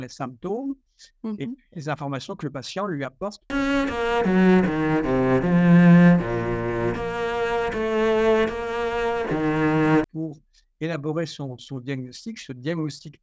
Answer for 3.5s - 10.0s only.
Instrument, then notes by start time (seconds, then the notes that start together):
cello
3.50 C#4
3.88 A#3
4.24 F#3
4.66 D#3
5.03 C3
5.42 F3
6.19 A#2
6.95 A#3
7.73 A3
8.48 A#3
9.30 D#3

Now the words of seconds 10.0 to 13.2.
pour élaborer son, son diagnostic, ce diagnostic